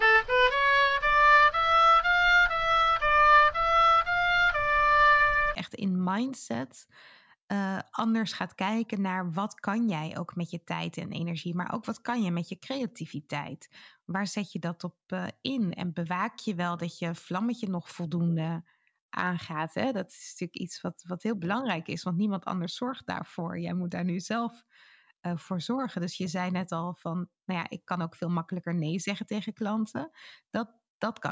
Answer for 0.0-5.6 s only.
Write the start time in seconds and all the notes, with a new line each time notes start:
0.00 A4
0.28 B4
0.50 C#5
1.01 D5
1.52 E5
2.03 F5
2.49 E5
3.00 D5
3.53 E5
4.05 F5
4.53 D5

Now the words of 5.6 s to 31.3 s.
echt in mindset uh, anders gaat kijken naar wat kan jij ook met je tijd en energie, maar ook wat kan je met je creativiteit. Waar zet je dat op uh, in? En bewaak je wel dat je vlammetje nog voldoende aangaat? Hè? Dat is natuurlijk iets wat, wat heel belangrijk is, want niemand anders zorgt daarvoor. Jij moet daar nu zelf uh, voor zorgen. Dus je zei net al van, nou ja, ik kan ook veel makkelijker nee zeggen tegen klanten. Dat, dat kan